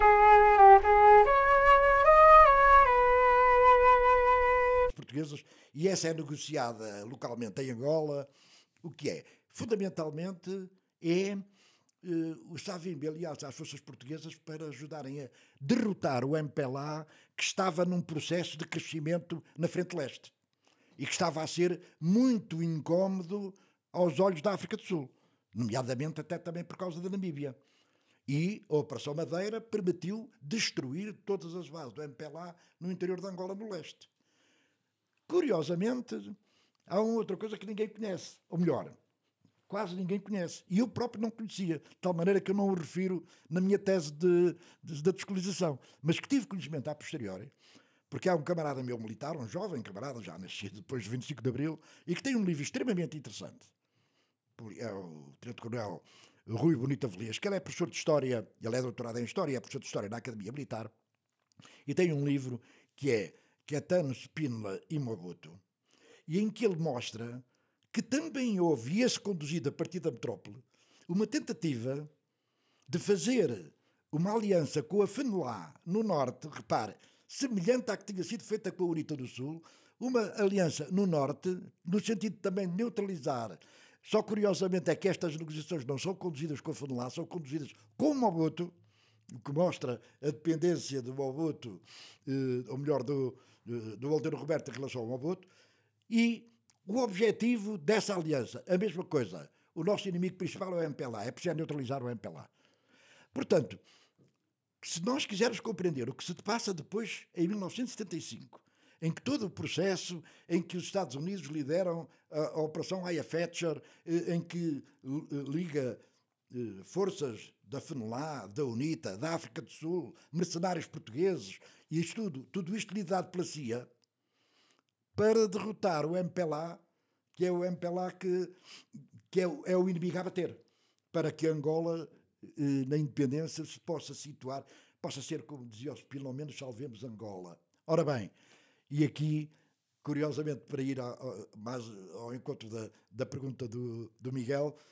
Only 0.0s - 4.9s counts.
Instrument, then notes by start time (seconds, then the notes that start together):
flute
0.00 G#4
0.58 G4
0.83 G#4
1.25 C#5
2.05 D#5
2.45 C#5
2.85 B4